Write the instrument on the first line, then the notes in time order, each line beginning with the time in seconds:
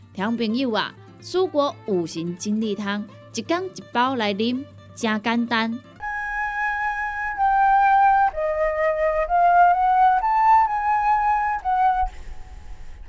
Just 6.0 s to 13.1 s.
flute
6.00 G#5
7.37 G5
8.33 D#5
9.27 F5
9.73 F#5
10.21 A5
10.66 G#5
11.62 F#5